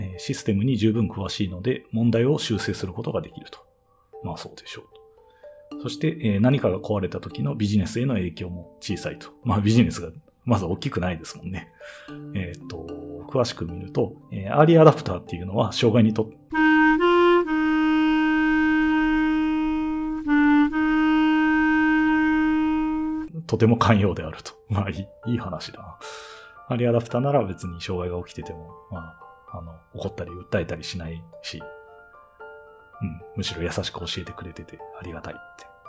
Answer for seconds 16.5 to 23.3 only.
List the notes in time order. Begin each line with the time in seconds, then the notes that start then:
16.52 D#4
16.98 F4
17.44 D#4
20.24 D4
20.69 D#4